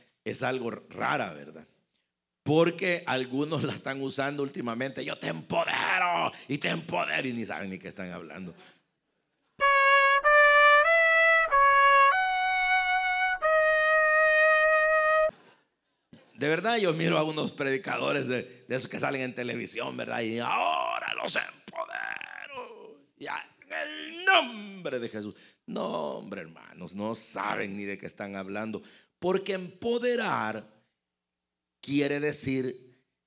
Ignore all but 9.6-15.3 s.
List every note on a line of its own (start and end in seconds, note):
9.60 10.22 C#5
10.23 10.84 D5
10.84 11.47 E5
11.50 12.11 C#5
12.11 13.37 F#5
13.41 15.29 D#5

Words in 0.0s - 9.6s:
es algo rara, ¿verdad? Porque algunos la están usando últimamente. Yo te empodero y te empodero y ni saben ni qué están hablando.